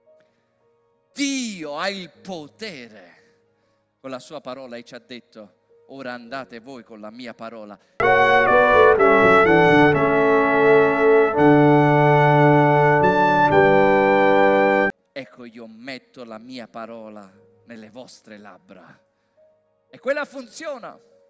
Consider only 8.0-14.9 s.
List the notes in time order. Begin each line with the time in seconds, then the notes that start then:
8.00 A#3 F#4 C#5 F#5
8.46 B3 B4 D5
8.73 A3
8.97 G3 C#4 A4 E5
9.22 F#3
9.44 E3 D4 F#5
9.69 D3
9.91 A3 C#4 E5
11.32 D3 D4 F#5
13.01 F#3 A5
13.50 G3 B4 G5